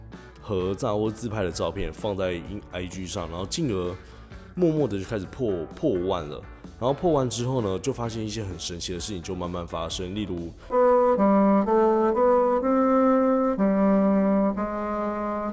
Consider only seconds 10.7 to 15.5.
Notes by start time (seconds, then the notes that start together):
10.70 B3
11.16 G3
11.65 A3
12.13 B3
12.61 C4
13.56 G3
14.55 G#3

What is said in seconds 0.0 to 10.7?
合照或自拍的照片放在 IG 上，然后进而 默默的就开始破破万了。然后破完之后呢，就发现一些很神奇的事情就慢慢发生。例如